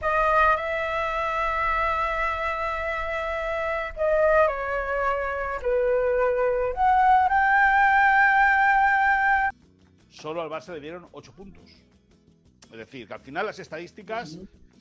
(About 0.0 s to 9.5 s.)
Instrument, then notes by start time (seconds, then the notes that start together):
flute
0.01 D#5
0.56 E5
3.96 D#5
4.47 C#5
5.62 B4
6.73 F#5
7.28 G5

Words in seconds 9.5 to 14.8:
solo al Barça le dieron 8 puntos. Es decir, que al final las estadísticas, uh -huh.